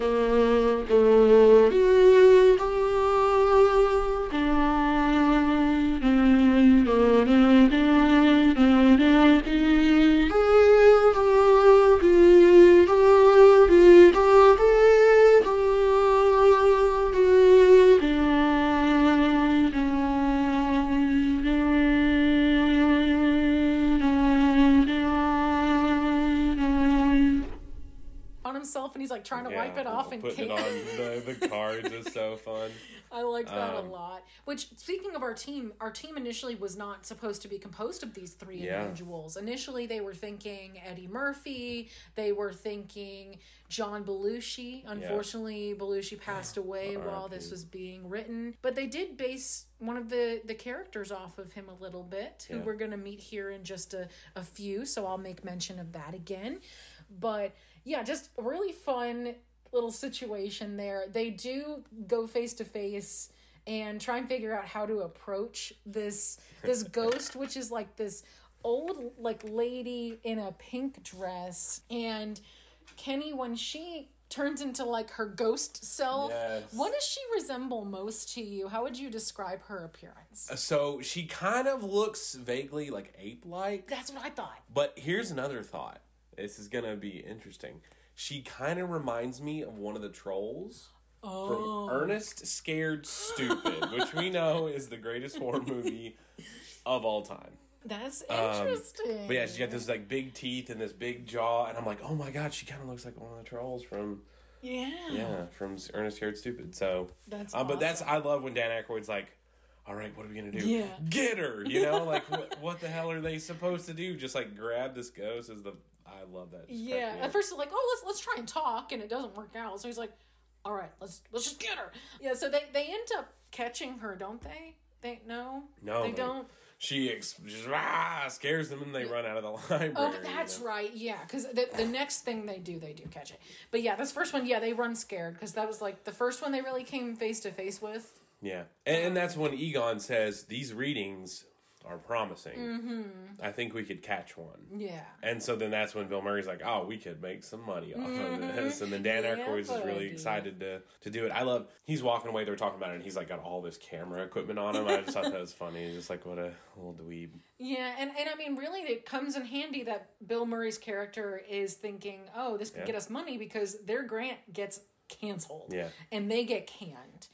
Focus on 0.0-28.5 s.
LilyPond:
\new Staff \with { instrumentName = "viola" } { \time 4/4 \tempo 4 = 70 ais4 a4 fis'4 g'4~ | g'4 d'2 c'4 | ais8 c'8 d'4 c'8 d'8 dis'4 | gis'4 g'4 f'4 g'4 |
f'8 g'8 a'4 g'2 | fis'4 d'2 cis'4~ | cis'4 d'2. | cis'4 d'2 cis'4 | }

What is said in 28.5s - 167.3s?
on himself and he's like trying to Yeah, wipe it off and putting it on the, the cards is so fun. I liked that Um, a lot. Which, speaking of our team, our team initially was not supposed to be composed of these three Yeah. individuals. Initially, they were thinking Eddie Murphy. They were thinking John Belushi. Unfortunately, Belushi passed away while this was being written. But they did base one of the the characters off of him a little bit, who Yeah. we're going to meet here in just a, a few. So I'll make mention of that again. But yeah, just a really fun little situation there. They do go face to face and try and figure out how to approach this this ghost, which is like this old like lady in a pink dress and Kenny when she turns into like her ghost self Yes. what does she resemble most to you how would you describe her appearance uh, So she kind of looks vaguely like ape like. that's what i thought But here's another thought. This is gonna be interesting. She kind of reminds me of one of the trolls oh from Ernest Scared Stupid, which we know is the greatest horror movie of all time. that's Um, interesting But yeah, she's got this like big teeth and this big jaw, and I'm like, oh my god, she kind of looks like one of the trolls from yeah yeah from Ernest Scared Stupid. So That's uh, but that's. I love when Dan Aykroyd's like. All right, what are we gonna do? Yeah. Get her, you know, like what, what the hell are they supposed to do? Just like grab this ghost as the I love that. Yeah, at first like, oh, let's let's try and talk, and it doesn't work out. So he's like, all right, let's let's just get her. Yeah, so they they end up catching her, don't they? They no, No, they don't. She ex- just ah, scares them and they run out of the library. Oh, you that's know? right. Yeah, because the the next thing they do, they do catch it. But yeah, this first one, yeah, they run scared because that was like the first one they really came face to face with. Yeah, and, and that's when Egon says these readings are promising. Mm-hmm. I think we could catch one. Yeah. And so then that's when Bill Murray's like, "Oh, we could make some money off of this." And then Dan Mm-hmm. Yeah, Aykroyd is really excited to to do it. I love. He's walking away. They're talking about it, and he's like got all this camera equipment on him. I just thought that was funny. He's just like, "What a little dweeb." Yeah, and, and I mean, really, it comes in handy that Bill Murray's character is thinking, oh, this could Yeah. get us money because their grant gets canceled. Yeah. And they get canned.